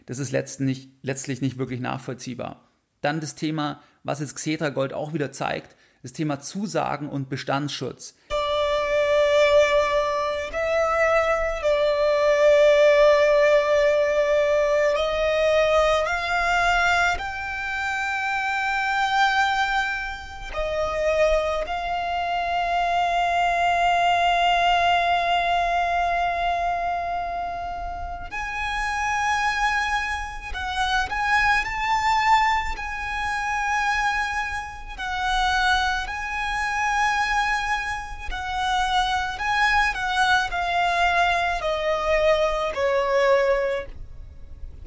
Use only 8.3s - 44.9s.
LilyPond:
\new Staff \with { instrumentName = "violin" } { \time 4/4 \tempo 4 = 54 d''2 e''4 d''4~ | d''2 dis''4 f''4 | g''2. dis''4 | f''1~ |
f''2 gis''2 | fis''8 gis''8 a''4 gis''2 | fis''4 gis''2 fis''4 | gis''8 fis''8 f''4 dis''4 cis''4 | }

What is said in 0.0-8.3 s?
Das ist letztlich, letztlich nicht wirklich nachvollziehbar. Dann das Thema, was jetzt Xetra Gold auch wieder zeigt, das Thema Zusagen und Bestandsschutz.